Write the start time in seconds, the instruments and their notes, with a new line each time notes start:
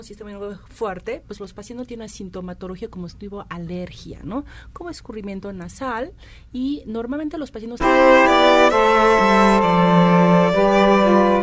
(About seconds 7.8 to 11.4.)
7.80 cello C4, saxophone E4 G4, violin C5
8.26 cello B3, violin D5
8.69 cello A3, saxophone A4 C5, violin E5
9.19 cello G3
9.61 cello F3, violin D5
10.52 cello G3, saxophone G4 B4
11.01 saxophone F4